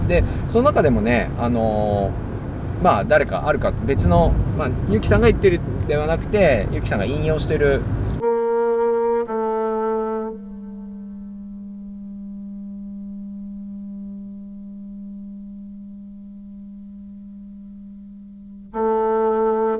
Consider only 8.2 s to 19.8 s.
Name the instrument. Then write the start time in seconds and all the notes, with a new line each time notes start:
bassoon
8.20 A#3
9.26 A3
10.30 G3
18.73 A3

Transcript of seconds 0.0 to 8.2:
でその中でもね、あのー、まあ誰かあるか別の、まあ、ゆきさんが言ってるではなくてゆきさんが引用してる